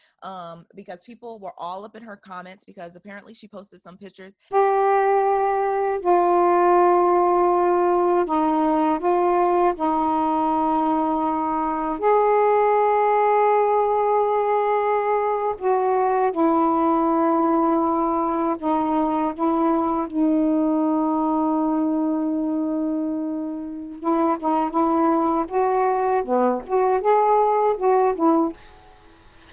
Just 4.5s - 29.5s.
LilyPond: \new Staff \with { instrumentName = "saxophone" } { \time 4/4 \tempo 4 = 80 g'2 f'2~ | f'4 dis'4 f'4 dis'4~ | dis'2 gis'2~ | gis'2~ gis'8. fis'4 e'16~ |
e'2~ e'8. dis'4 e'16~ | e'8. dis'2.~ dis'16~ | dis'2 e'8 dis'8 e'4 | fis'4 b8 fis'8 gis'4 fis'8 e'8 | }